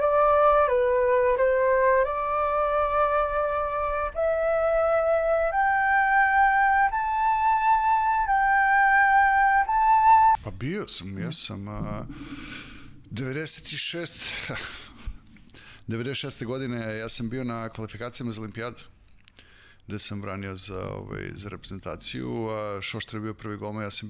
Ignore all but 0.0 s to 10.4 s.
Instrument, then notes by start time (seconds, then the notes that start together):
flute
0.00 D5
0.68 B4
1.37 C5
2.04 D5
4.14 E5
5.51 G5
6.90 A5
8.26 G5
9.66 A5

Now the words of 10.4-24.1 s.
Pa bio sam, ja sam a, 96 96. godine ja sam bio na kvalifikacijama za olimpijadu gde sam branio za, ovaj, za reprezentaciju, a Šošter je bio prvi golman, ja sam